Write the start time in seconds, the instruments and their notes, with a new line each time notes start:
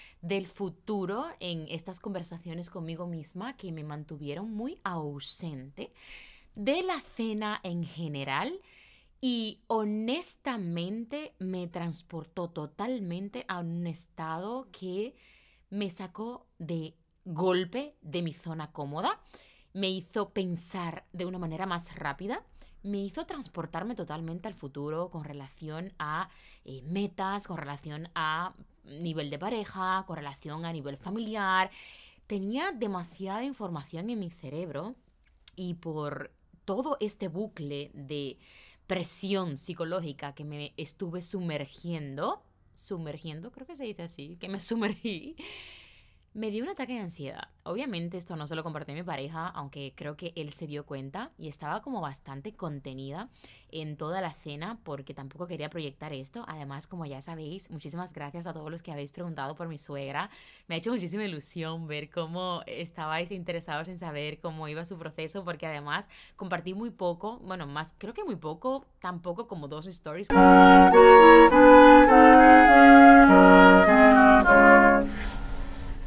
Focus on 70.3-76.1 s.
70.30 bassoon F#3, clarinet C#4, oboe A#4, flute F#5
70.91 bassoon A#3, clarinet F#4, oboe C#5, flute A#5
71.18 clarinet E4
71.49 bassoon B3, clarinet D4, oboe B4, flute G#5
72.06 bassoon C4, clarinet D#4, oboe A4, flute F#5
72.38 oboe G#4
72.67 clarinet C#4, bassoon C#4, flute F5
73.26 bassoon F#3, oboe A#4, flute D#5
73.85 bassoon G#3, clarinet C4, oboe G#4
74.14 oboe F#4
74.43 bassoon C#3, clarinet G#3, oboe F4, flute C#5